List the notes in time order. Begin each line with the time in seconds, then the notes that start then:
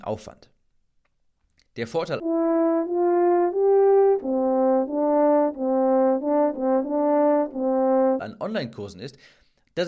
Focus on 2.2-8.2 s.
2.20 E4
2.86 F4
3.52 G4
4.22 C4
4.87 D4
5.54 C4
6.20 D4
6.55 C4
6.83 D4
7.53 C4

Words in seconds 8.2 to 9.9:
an Online-Kursen ist, dass